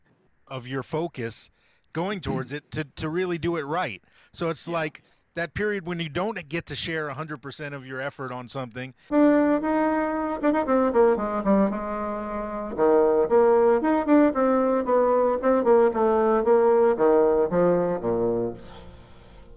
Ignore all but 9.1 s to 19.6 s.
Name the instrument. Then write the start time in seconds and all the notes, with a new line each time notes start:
bassoon
9.10 D4
9.61 D#4
10.42 D4
10.52 D#4
10.66 C4
10.93 A#3
11.16 G#3
11.44 G3
11.70 G#3
12.76 D#3
13.28 A#3
13.81 D#4
14.06 D4
14.34 C4
14.85 B3
15.42 C4
15.64 A#3
15.93 A3
16.44 A#3
16.96 D#3
17.50 F3
18.00 A#2